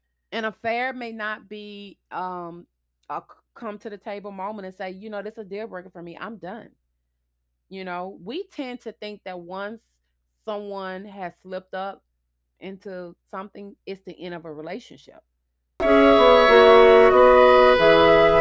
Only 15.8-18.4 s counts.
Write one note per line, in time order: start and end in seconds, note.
15.80 16.16 C#4
15.80 16.48 G#4
15.80 17.11 C#5
15.80 17.09 E5
16.17 16.48 B3
16.48 17.11 A#3
16.48 17.77 F#4
17.09 17.76 B3
17.09 18.41 B4
17.09 17.75 D#5
17.77 18.41 E3
17.77 18.41 G#4
17.77 18.41 E5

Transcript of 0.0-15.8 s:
An affair may not be um a come to the table moment and say, you know, this is a deal breaker for me. I'm done. You know, we tend to think that once someone has slipped up into something, it's the end of a relationship.